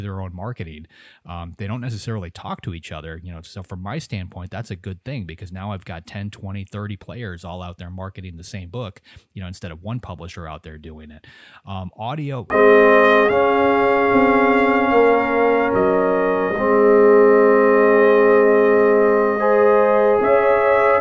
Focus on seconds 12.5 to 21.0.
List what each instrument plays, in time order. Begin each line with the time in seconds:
12.50 tuba G#3, trombone C4, horn G#4, trumpet D#5
13.29 trombone C#4, tuba C#4, trumpet F5
14.12 tuba C4
14.91 tuba A#3, horn A#4
15.73 tuba F#3, trumpet D#5
16.54 tuba G#3, trombone C4, horn G#4
19.38 trombone G#4, horn C5
20.20 tuba C#4, horn C#5, trumpet E5